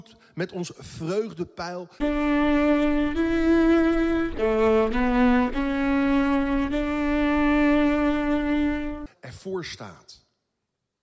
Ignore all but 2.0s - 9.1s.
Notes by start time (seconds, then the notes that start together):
2.00 D4
3.15 E4
4.37 A3
4.91 B3
5.53 C#4
6.71 D4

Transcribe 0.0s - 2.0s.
het met ons vreugdepeil